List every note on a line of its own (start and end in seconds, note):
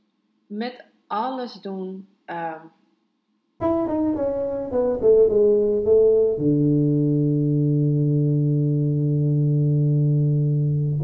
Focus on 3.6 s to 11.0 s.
3.60 3.88 E4
3.88 4.15 D#4
4.15 4.71 C#4
4.71 4.99 B3
5.01 5.28 A3
5.28 5.84 G#3
5.85 6.38 A3
6.38 11.00 D3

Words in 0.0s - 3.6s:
met alles doen um,